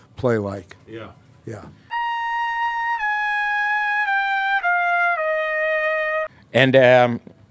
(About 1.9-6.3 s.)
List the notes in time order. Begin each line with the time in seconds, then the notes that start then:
1.90 A#5
2.98 G#5
4.06 G5
4.62 F5
5.16 D#5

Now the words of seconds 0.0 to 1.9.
play like. Yeah. Yeah.